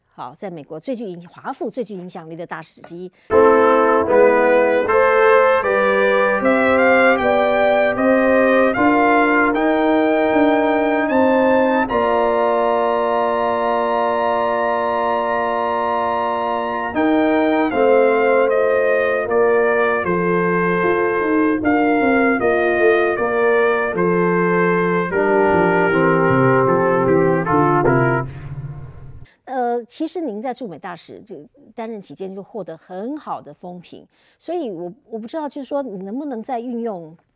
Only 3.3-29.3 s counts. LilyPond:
<<
  \new Staff \with { instrumentName = "trumpet" } { \time 4/4 \tempo 4 = 77 a'4 b'4 c''4 d''4 | e''8 f''8 g''4 dis''4 f''4 | g''2 a''4 ais''4~ | ais''1~ |
ais''4. g''4 f''4 dis''8~ | dis''8 d''4 c''2 f''8~ | f''8 dis''4 d''4 c''4. | ais'2 a'8 g'8 a'8 ais'8 | }
  \new Staff \with { instrumentName = "horn" } { \time 4/4 e'2 c''4 b'4 | c''4 d''4 c''4 ais'4~ | ais'2 c''4 d''4~ | d''1~ |
d''4. ais'4 c''4.~ | c''8 ais'4 a'2 ais'8~ | ais'8 f'4 ais'4 a'4. | g'2. f'4 | }
  \new Staff \with { instrumentName = "trombone" } { \time 4/4 c'4 b4 a'4 g'4~ | g'2. f'4 | dis'2. f'4~ | f'1~ |
f'4. dis'4 c'4 f'8~ | f'1~ | f'1 | d'4 c'2 f'8 e'8 | }
  \new Staff \with { instrumentName = "tuba" } { \time 4/4 a4 gis4 a4 g4 | c'4 b4 c'4 d'4 | dis'4 d'4 c'4 ais4~ | ais1~ |
ais4. dis'4 a4.~ | a8 ais4 f4 f'8 dis'8 d'8 | c'8 ais8 a8 ais4 f4. | g8 f8 e8 c8 f8 e8 d8 c8 | }
>>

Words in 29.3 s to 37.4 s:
呃，其实您在驻美大使这担任期间就获得很好的风评，所以我我不知道，就是说你能不能再运用